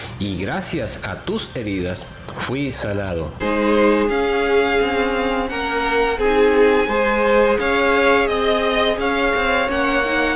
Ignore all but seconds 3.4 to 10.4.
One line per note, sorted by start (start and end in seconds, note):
3.40 4.09 G#3
3.40 4.09 D#4
3.40 5.47 G#4
3.40 4.09 C5
4.09 4.78 C#4
4.09 6.18 C#4
4.09 5.48 F5
4.81 5.50 C4
5.48 6.18 A#3
5.48 6.18 A#4
5.48 6.18 F#5
6.18 6.87 C4
6.18 6.89 D#4
6.18 6.88 G#4
6.18 7.58 G#5
6.87 7.57 G#3
6.87 9.67 G#4
6.87 7.58 C5
7.58 8.28 C#4
7.58 8.29 C#5
7.58 8.27 F5
8.27 8.97 C4
8.27 8.96 D#5
8.27 8.99 D#5
8.97 9.32 C#4
8.97 10.36 C#5
8.97 9.69 F5
9.35 9.68 C4
9.67 10.36 A#3
9.67 10.02 C#4
9.67 10.36 F#5
10.05 10.36 D#4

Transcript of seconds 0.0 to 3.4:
y gracias a tus heridas fui sanado.